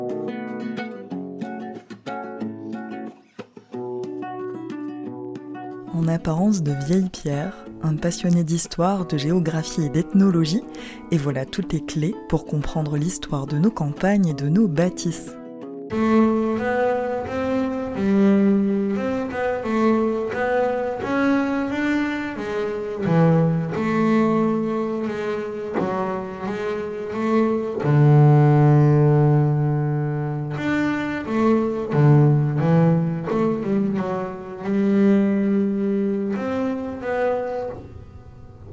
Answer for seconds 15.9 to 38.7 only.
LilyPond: \new Staff \with { instrumentName = "double bass" } { \time 4/4 \tempo 4 = 88 a4 b4 c'4 g4~ | g8 c'8 b8 a4 b4 cis'8~ | cis'8 d'4 gis4 e4 a8~ | a4. gis4 fis4 gis8~ |
gis8 a4 d2~ d8~ | d4. d'4 a4 d8~ | d8 e4 a8 g8 fis4 g8~ | g2 c'4 b4 | }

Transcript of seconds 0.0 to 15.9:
En apparence de vieille pierre, un passionné d'histoire, de géographie et d'ethnologie, et voilà toutes les clés pour comprendre l'histoire de nos campagnes et de nos bâtisses.